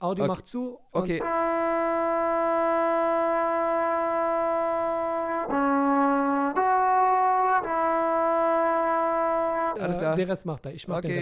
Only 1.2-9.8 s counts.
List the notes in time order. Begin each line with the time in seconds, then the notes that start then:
1.20 E4
5.50 C#4
6.55 F#4
7.63 E4